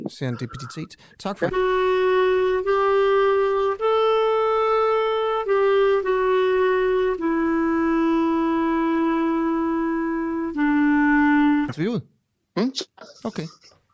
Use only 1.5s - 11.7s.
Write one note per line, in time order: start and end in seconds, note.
1.51 2.63 F#4
2.63 3.76 G4
3.79 5.46 A4
5.46 6.02 G4
6.03 7.16 F#4
7.18 10.54 E4
10.54 11.67 D4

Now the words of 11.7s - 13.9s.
interviewet. Mm. Okay.